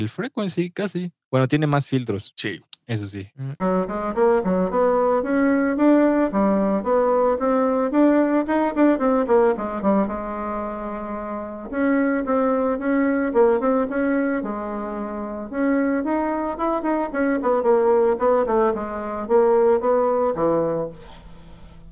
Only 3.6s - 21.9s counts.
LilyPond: \new Staff \with { instrumentName = "bassoon" } { \time 4/4 \tempo 4 = 111 fis8 gis8 ais8 fis8 b4 cis'4 | d'4 g4 b4 c'4 | d'4 dis'8 d'8 c'8 ais8 gis8 g8 | gis2. cis'4 |
c'4 cis'4 ais8 c'8 cis'4 | gis2 cis'4 dis'4 | e'8 dis'8 cis'8 b8 ais4 b8 a8 | gis4 ais4 b4 e4 | }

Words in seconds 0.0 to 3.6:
el frequency, casi. Bueno, tiene más filtros. Sí. Eso sí. Ah,